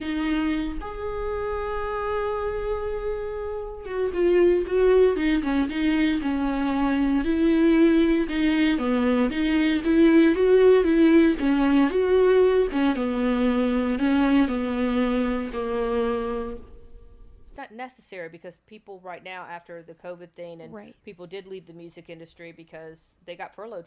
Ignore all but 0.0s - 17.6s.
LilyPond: \new Staff \with { instrumentName = "viola" } { \time 4/4 \tempo 4 = 116 dis'4. gis'2~ gis'8~ | gis'2.~ gis'8 fis'8 | f'4 fis'4 dis'8 cis'8 dis'4 | cis'2 e'2 |
dis'4 b4 dis'4 e'4 | fis'4 e'4 cis'4 fis'4~ | fis'8 cis'8 b2 cis'4 | b2 ais2 | }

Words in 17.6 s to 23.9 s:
not necessary because people right now after the COVID thing and Right. people did leave the music industry because they got furloughed